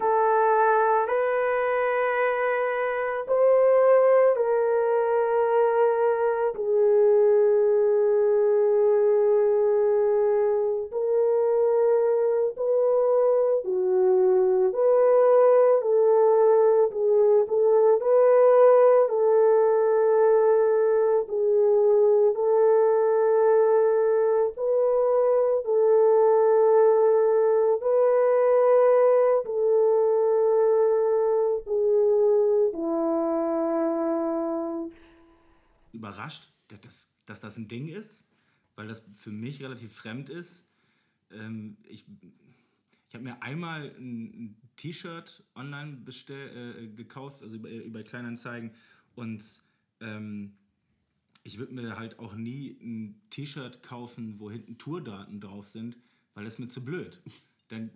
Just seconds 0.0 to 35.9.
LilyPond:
\new Staff \with { instrumentName = "horn" } { \time 4/4 \tempo 4 = 55 a'4 b'2 c''4 | ais'2 gis'2~ | gis'2 ais'4. b'8~ | b'8 fis'4 b'4 a'4 gis'8 |
a'8 b'4 a'2 gis'8~ | gis'8 a'2 b'4 a'8~ | a'4. b'4. a'4~ | a'4 gis'4 e'2 | }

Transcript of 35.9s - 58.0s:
überrascht, dass das, dass das ein Ding ist, weil das für mich relativ fremd ist. Ähm, ich ich habe mir einmal ein, ein T-Shirt online bestell, äh, gekauft, also über, über Kleinanzeigen. Und ähm, ich würde mir halt auch nie ein T-Shirt kaufen, wo hinten Tourdaten drauf sind, weil das ist mir zu blöd. Dann